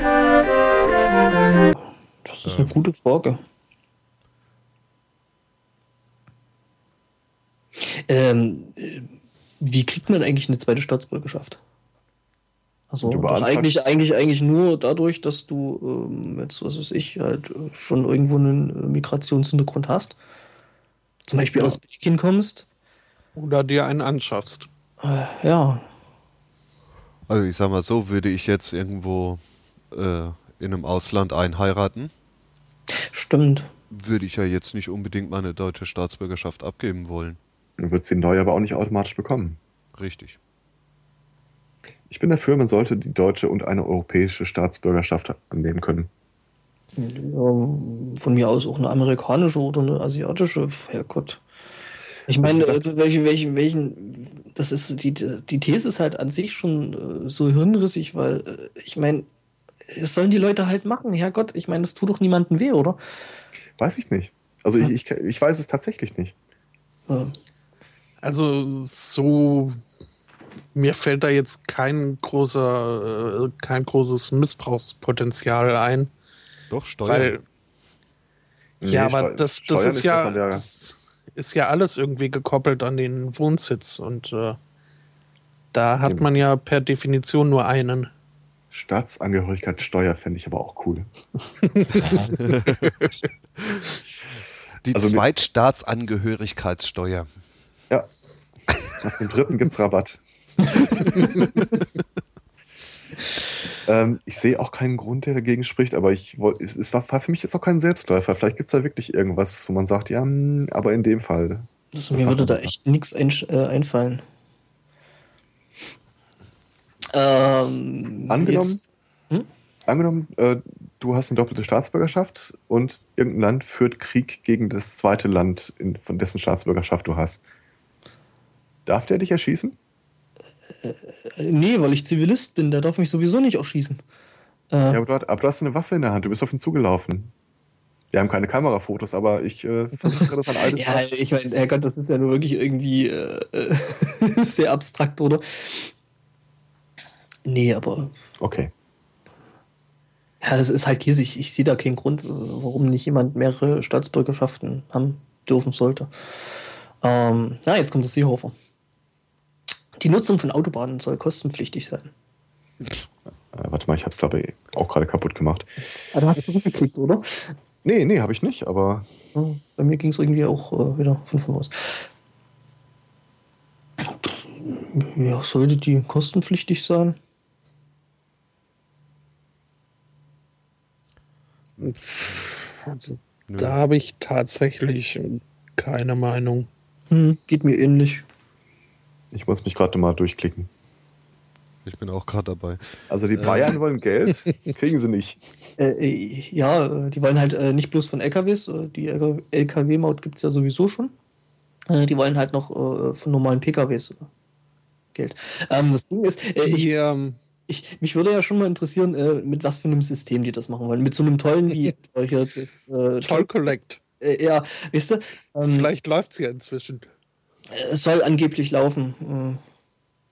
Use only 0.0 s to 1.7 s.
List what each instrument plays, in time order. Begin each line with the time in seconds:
0.00 cello B3 D4, saxophone D5, flute G5
0.22 flute F5
0.43 cello C4 G4, saxophone C5, flute D#5
0.68 cello A#3
0.88 cello A3 F4, flute F5
1.09 cello G3, saxophone A#4
1.30 cello F3, saxophone A4, flute C5
1.52 cello D#4, saxophone G4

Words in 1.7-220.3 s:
das ist Ähm. eine gute Frage. Ähm, äh, wie kriegt man eigentlich eine zweite Staatsbürgerschaft? Also eigentlich, eigentlich, eigentlich nur dadurch, dass du ähm, jetzt, was weiß ich, halt äh, schon irgendwo einen äh, Migrationshintergrund hast. Zum Beispiel Ja. aus Belgien kommst. Oder dir einen anschaffst. Äh, ja, Also ich sag mal so, würde ich jetzt irgendwo äh, in einem Ausland einheiraten, stimmt. würde ich ja jetzt nicht unbedingt meine deutsche Staatsbürgerschaft abgeben wollen. Dann wird sie neu aber auch nicht automatisch bekommen. Richtig. Ich bin dafür, man sollte die deutsche und eine europäische Staatsbürgerschaft annehmen können. Ja, von mir aus auch eine amerikanische oder eine asiatische. Herrgott. Ich meine, Also äh, welche, welchen, welchen, das ist, die, die These ist halt an sich schon äh, so hirnrissig, weil äh, ich meine, es sollen die Leute halt machen. Herrgott, ich meine, das tut doch niemandem weh, oder? Weiß ich nicht. Also ich, ich, ich weiß es tatsächlich nicht. Äh, Also so mir fällt da jetzt kein großer, äh, kein großes Missbrauchspotenzial ein, Doch, Steuern. weil ja, Nee, aber Steu- das, das Steuern ist ja, das ist ja alles irgendwie gekoppelt an den Wohnsitz und äh, da hat Eben. man ja per Definition nur einen. Staatsangehörigkeitssteuer fände ich aber auch cool. Die Also Zweitstaatsangehörigkeitssteuer. Ja. Nach dem dritten gibt's Rabatt. ähm, ich sehe auch keinen Grund, der dagegen spricht, aber ich es war, für mich jetzt auch kein Selbstläufer. Vielleicht gibt es da wirklich irgendwas, wo man sagt, ja, hm, aber in dem Fall. das, mir würde da echt nichts ein, äh, einfallen. Ähm, Angenommen, jetzt- hm? angenommen, äh, du hast eine doppelte Staatsbürgerschaft und irgendein Land führt Krieg gegen das zweite Land, in, von dessen Staatsbürgerschaft du hast. Darf der dich erschießen? Äh, Nee, weil ich Zivilist bin, der darf mich sowieso nicht erschießen. Äh, Ja, aber du, hast- aber du hast eine Waffe in der Hand, du bist auf ihn zugelaufen. Wir haben keine Kamerafotos, aber ich äh, versuche das an altes Ja, ich meine, Herrgott, das ist ja nur wirklich irgendwie äh, äh, sehr abstrakt, oder? Nee, aber Okay. ja, das ist halt Käse. Ich, ich sehe da keinen Grund, äh, warum nicht jemand mehrere Staatsbürgerschaften haben dürfen sollte. Ähm, na, jetzt kommt das Seehofer. Die Nutzung von Autobahnen soll kostenpflichtig sein. Äh, warte mal, ich habe es glaube ich auch gerade kaputt gemacht. Ah, du hast es zurückgeklickt, oder? Nee, nee, habe ich nicht, aber Ja, bei mir ging es irgendwie auch äh, wieder von vorn aus. Ja, sollte die kostenpflichtig sein? Also, da habe ich tatsächlich keine Meinung. Hm, geht mir ähnlich. Ich muss mich gerade mal durchklicken. Ich bin auch gerade dabei. Also die Äh. Bayern wollen Geld, kriegen sie nicht. Äh, ja, die wollen halt äh, nicht bloß von LKWs, äh, die LKW-Maut gibt es ja sowieso schon. Äh, die wollen halt noch äh, von normalen PKWs Geld. Ähm, das Ding ist, äh, ich, Die, ähm, ich, mich würde ja schon mal interessieren, äh, mit was für einem System die das machen wollen. Mit so einem tollen wie hier das äh, Toll Collect. Äh, ja, weißt du, ähm, Vielleicht läuft es ja inzwischen. Es soll angeblich laufen.